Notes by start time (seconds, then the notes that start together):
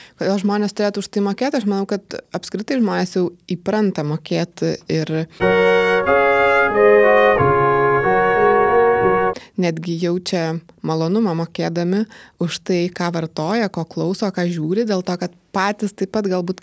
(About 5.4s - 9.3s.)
5.40 F#3 A#4 C#5 F#5
6.05 C#4 G#4 F5
6.68 G#3 C5 D#5
7.03 F#4
7.37 C#3 F4 G#4 C#5
8.02 F#3 F#4 A#4
8.35 G#3
8.66 A#3
9.02 F#3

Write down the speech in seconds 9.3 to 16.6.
netgi jaučia malonumą mokėdami už tai, ką vartoja, ko klauso, ką žiūri, dėl to, kad patys taip pat galbūt